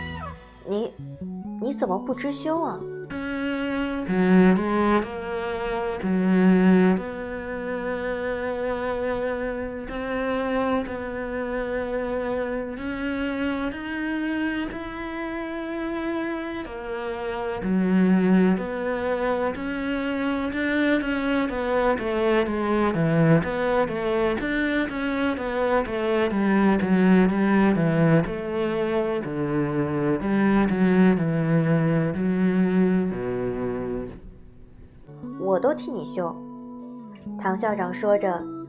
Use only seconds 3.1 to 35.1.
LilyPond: \new Staff \with { instrumentName = "cello" } { \time 4/4 \tempo 4 = 62 cis'4 fis8 gis8 ais4 fis4 | b2. c'4 | b2 cis'4 dis'4 | e'2 ais4 fis4 |
b4 cis'4 d'8 cis'8 b8 a8 | gis8 e8 b8 a8 d'8 cis'8 b8 a8 | g8 fis8 g8 e8 a4 d4 | g8 fis8 e4 fis4 b,4 | }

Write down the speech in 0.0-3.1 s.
你你怎么不知羞啊？